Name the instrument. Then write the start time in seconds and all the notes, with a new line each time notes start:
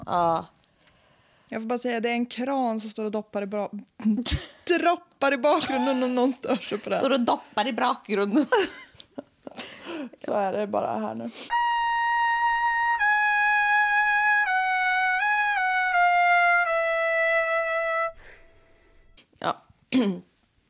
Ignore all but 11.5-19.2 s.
trumpet
11.50 A#5
12.98 G#5
14.46 F#5
15.20 G#5
15.56 F#5
15.93 F5
16.65 E5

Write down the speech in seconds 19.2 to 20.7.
Ja.